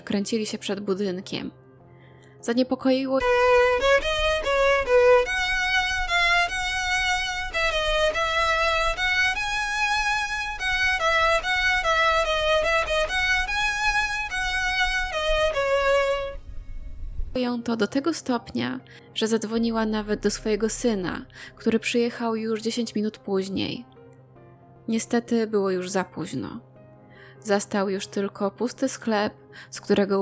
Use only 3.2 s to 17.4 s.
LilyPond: \new Staff \with { instrumentName = "violin" } { \time 4/4 \tempo 4 = 146 b'4. cis''8 dis''4 cis''4 | b'4 fis''2 f''4 | fis''2~ fis''8 e''8 dis''4 | e''2 fis''4 gis''4~ |
gis''2 fis''4 e''4 | fis''4 e''4 dis''4 e''8 dis''8 | fis''4 gis''2 fis''4~ | fis''4 dis''4 cis''2 | }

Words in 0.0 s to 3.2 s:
kręcili się przed budynkiem. Zaniepokoiło